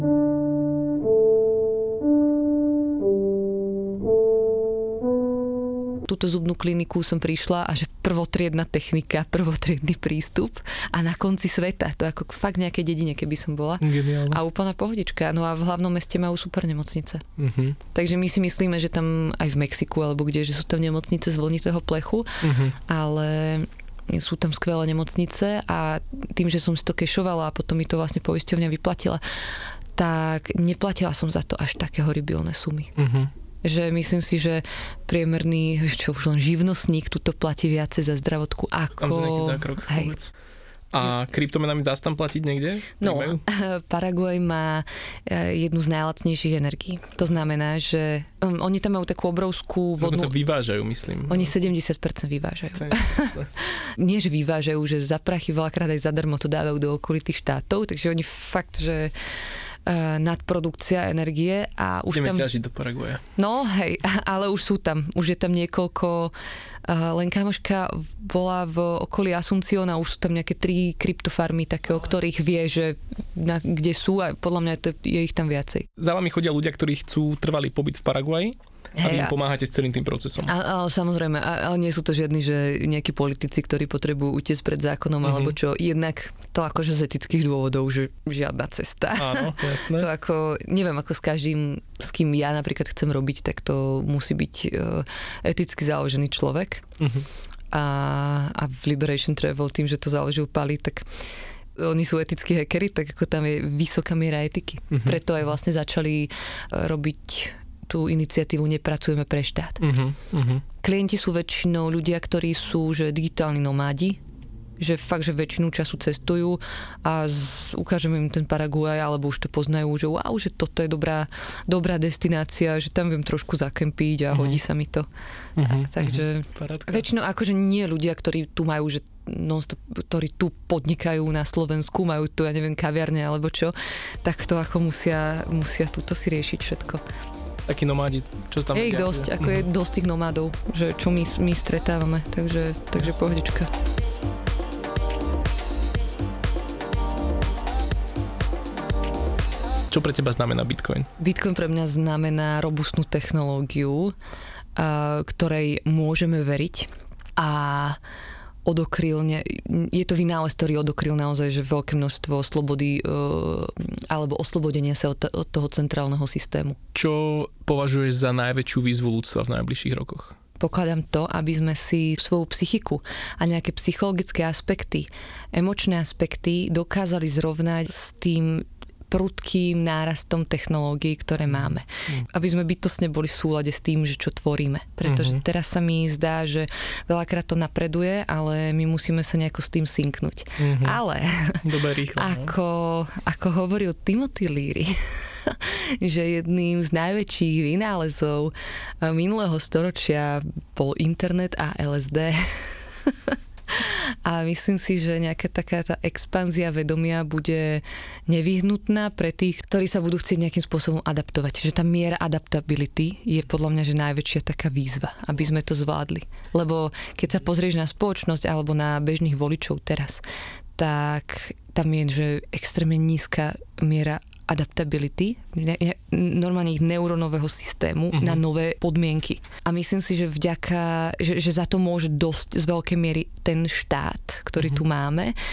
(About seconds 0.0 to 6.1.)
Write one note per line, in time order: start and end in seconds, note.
0.00 1.00 D4
1.02 2.00 A3
2.00 3.00 D4
3.00 4.00 G3
4.04 5.00 A3
5.00 6.00 B3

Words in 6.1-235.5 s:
túto zubnú kliniku som prišla a že prvotriedna technika, prvotriedny prístup a na konci sveta, to ako fakt nejakej dedine, keby som bola. Geniálne. A úplná pohodička. No a v hlavnom meste majú super nemocnice. Uh-huh. Takže my si myslíme, že tam aj v Mexiku alebo kde, že sú tam nemocnice z vlnitého plechu, Uh-huh. ale sú tam skvelé nemocnice a tým, že som si to kešovala a potom mi to vlastne poisťovňa vyplatila, tak neplatila som za to až také horibilné sumy. Uh-huh. Že myslím si, že priemerný, čo už len živnostník, tuto platí viacej za zdravotku ako... Tam za nejaký zákrok Hej. vôbec. A kryptomenami dá sa tam platiť niekde? No? Paraguay má e, jednu z najlacnejších energií. To znamená, že um, oni tam majú takú obrovskú Dokonca vodnú... vyvážajú, myslím. Oni 70% vyvážajú. To je- Nie, že vyvážajú, že za prachy veľakrát aj zadarmo to dávajú do okolitých štátov, takže oni fakt, že nadprodukcia energie a už Ideme tam... ťažiť do Paraguaja. No hej, ale už sú tam. Už je tam niekoľko... Uh, len kamoška bola v okolí Asunciona, už sú tam nejaké tri kryptofarmy také, o ktorých vie, že na, kde sú a podľa mňa to je ich tam viacej. Za vami chodia ľudia, ktorí chcú trvalý pobyt v Paraguaji a vy im pomáhate s celým tým procesom. A, ale samozrejme, a, ale nie sú to žiadni, že nejakí politici, ktorí potrebujú utiecť pred zákonom, Mhm. alebo čo. Jednak to akože z etických dôvodov, že žiadna cesta. Áno, jasné. To ako, neviem, ako s každým, s kým ja napríklad chcem robiť, tak to musí byť uh, eticky založený človek. Mhm. A, a v Liberation Travel tým, že to založil Pali, tak oni sú etickí hackery, tak ako tam je vysoká miera etiky. Mhm. Preto aj vlastne začali eh, robiť tú iniciatívu Nepracujeme pre štát. Uh-huh, uh-huh. Klienti sú väčšinou ľudia, ktorí sú že digitálni nomádi, že fakt, že väčšinu času cestujú a z, ukážeme im ten Paraguaj, alebo už to poznajú, že wow, že toto je dobrá, dobrá destinácia, že tam viem trošku zakempiť a Mhm. hodí sa mi to. Uh-huh. Takže Parádka. väčšinou akože nie ľudia, ktorí tu majú, že non-stop, ktorí tu podnikajú na Slovensku, majú tu, ja neviem, kaviarne alebo čo, tak to ako musia, musia túto si riešiť všetko. Takí nomádi, čo tam Je ich dosť, ako je dosť tých nomádov, že čo my, my stretávame, takže, takže pohodička. Čo pre teba znamená Bitcoin? Bitcoin pre mňa znamená robustnú technológiu, ktorej môžeme veriť a odokryl, ne, je to vynález, ktorý odokryl naozaj, že veľké množstvo slobody e, alebo oslobodenia sa od, od toho centrálneho systému. Čo považuješ za najväčšiu výzvu ľudstva v najbližších rokoch? Pokladám to, aby sme si svoju psychiku a nejaké psychologické aspekty, emočné aspekty dokázali zrovnať s tým prudkým nárastom technológií, ktoré máme. Mm. Aby sme bytosne boli v súlade s tým, že čo tvoríme. Pretože mm-hmm. teraz sa mi zdá, že veľakrát to napreduje, ale my musíme sa nejako s tým synknúť. Mm-hmm. Ale Dobre, rýchlo, no. ako, ako hovoril Timothy Leary, že jedným z najväčších vynálezov minulého storočia bol internet a LSD. a myslím si, že nejaká taká tá expanzia vedomia bude nevyhnutná pre tých, ktorí sa budú chcieť nejakým spôsobom adaptovať. Že tá miera adaptability je podľa mňa, že najväčšia taká výzva, aby sme to zvládli. Lebo keď sa pozrieš na spoločnosť alebo na bežných voličov teraz, tak tam je, že extrémne nízka miera adaptability, normálne ich neurónového systému uh-huh. na nové podmienky. A myslím si, že vďaka, že, že za to môže dosť z veľkej miery ten štát, ktorý uh-huh. tu máme,